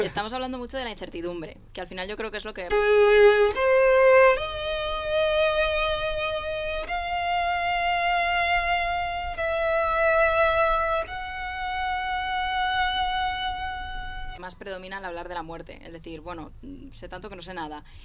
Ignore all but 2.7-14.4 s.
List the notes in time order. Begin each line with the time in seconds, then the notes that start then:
2.70 G#4
3.55 C5
4.37 D#5
6.87 F5
9.36 E5
11.07 F#5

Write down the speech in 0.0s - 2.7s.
Estamos hablando mucho de la incertidumbre, que al final yo creo que es lo que